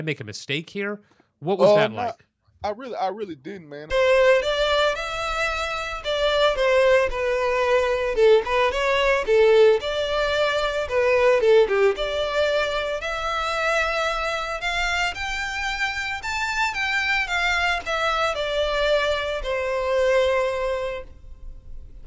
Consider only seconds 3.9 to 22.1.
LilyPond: \new Staff \with { instrumentName = "violin" } { \time 4/4 \tempo 4 = 112 c''4 d''4 e''2 | d''4 c''4 b'2 | a'8 b'8 cis''4 a'4 d''4~ | d''4 b'4 a'8 g'8 d''4~ |
d''4 e''2. | f''4 g''2 a''4 | g''4 f''4 e''4 d''4~ | d''4 c''2. | }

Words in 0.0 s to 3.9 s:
make a mistake here?" What was Oh, that like? I really, I really didn't, man.